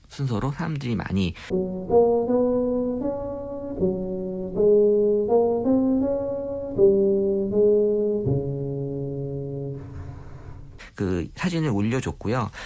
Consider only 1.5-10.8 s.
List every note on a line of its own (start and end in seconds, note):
1.50 1.88 F#3
1.90 2.27 A#3
2.27 3.01 B3
3.01 3.76 C#4
3.79 4.54 F#3
4.55 5.28 G#3
5.28 5.64 A#3
5.64 6.00 C4
6.00 6.75 C#4
6.76 7.50 G3
7.50 8.25 G#3
8.26 9.76 C#3